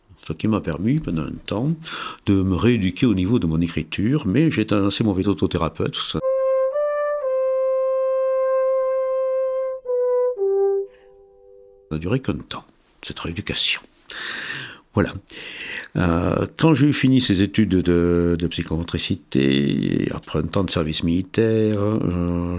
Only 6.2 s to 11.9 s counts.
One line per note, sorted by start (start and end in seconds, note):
6.20 6.71 C5
6.71 7.22 D5
7.22 9.82 C5
9.85 10.36 B4
10.36 10.89 G4